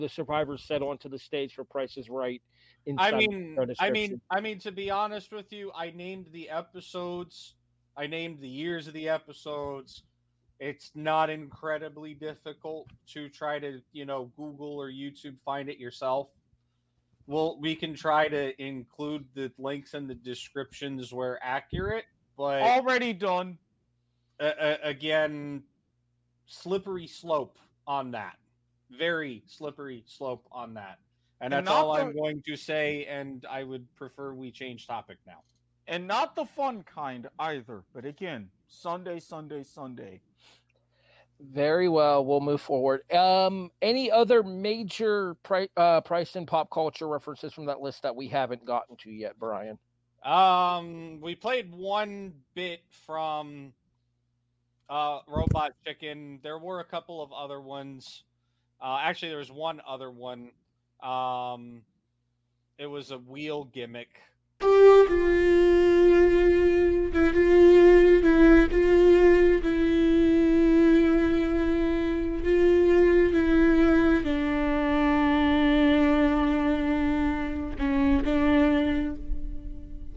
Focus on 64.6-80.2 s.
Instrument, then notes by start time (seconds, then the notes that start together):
viola
64.61 G4
65.08 F4
67.12 E4
67.33 F4
68.22 E4
68.71 F4
69.62 E4
72.43 F4
73.33 E4
74.23 D4
77.78 C#4
78.24 D4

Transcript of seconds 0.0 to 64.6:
the survivor's set onto the stage for Price is Right. I mean, I mean, I mean, to be honest with you, I named the episodes, I named the years of the episodes. It's not incredibly difficult to try to, you know, Google or YouTube find it yourself. Well, we can try to include the links in the descriptions where accurate, but Already done. uh, uh, again, slippery slope on that. Very slippery slope on that. And And that's all not I'm going to say. And I would prefer we change topic now. And not the fun kind either. But again, Sunday, Sunday, Sunday. Very well. We'll move forward. Um, any other major pri- uh, price and pop culture references from that list that we haven't gotten to yet, Brian? Um, we played one bit from uh, Robot Chicken. There were a couple of other ones. Uh, actually, there was one other one. Um, it was a wheel gimmick.